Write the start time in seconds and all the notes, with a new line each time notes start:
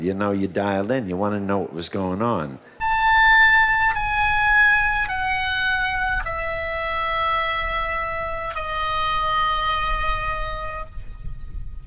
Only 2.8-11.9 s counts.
2.80 A5
3.95 G#5
5.08 F#5
6.24 E5
8.55 D#5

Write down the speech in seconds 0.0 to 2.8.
You know, you dial in, you want to know what was going on.